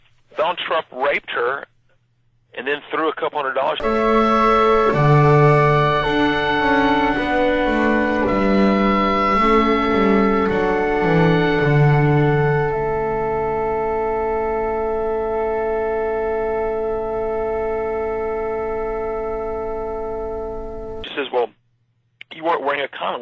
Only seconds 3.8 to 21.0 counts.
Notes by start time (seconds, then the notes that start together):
3.80 A3 A4 C#5 E5
4.93 D3 D5 F#5
6.02 D4 A4
6.59 C#4
7.15 B3 B4
7.66 A3
8.26 G3 E5
9.36 A3 C#4 A4
9.92 G3
10.49 F#3 D4 F#5
11.04 E3
11.61 D3
12.71 A3 C#4 E5